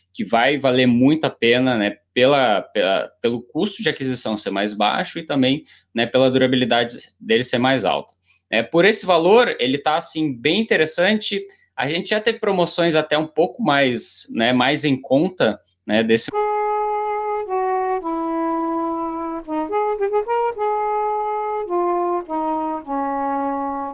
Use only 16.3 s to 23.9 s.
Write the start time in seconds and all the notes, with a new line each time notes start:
16.32 G#4
17.45 F#4
18.00 E4
19.45 D#4
19.69 G#4
19.97 G4
20.09 G#4
20.25 A#4
20.55 G#4
21.65 F4
22.25 D#4
22.82 C#4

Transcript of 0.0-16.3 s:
que vai valer muito a pena, né? Pela, pela, pelo custo de aquisição ser mais baixo e também né, pela durabilidade dele ser mais alta. É, por esse valor, ele está assim bem interessante. A gente já teve promoções até um pouco mais, né, mais em conta né, desse